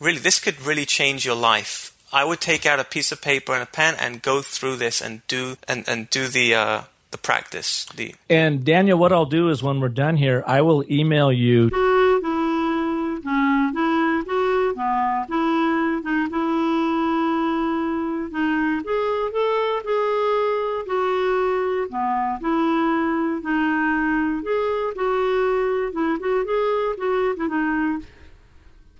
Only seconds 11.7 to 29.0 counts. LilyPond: \new Staff \with { instrumentName = "clarinet" } { \time 4/4 \tempo 4 = 118 fis'4 e'2 cis'4 | e'4 fis'4 b4 e'4~ | e'8 dis'8 e'2.~ | e'4 dis'4 gis'4 a'4 |
gis'2 fis'2 | b4 e'2 dis'4~ | dis'4 gis'4 fis'2 | e'8 fis'8 gis'4 fis'8. e'16 dis'4 | }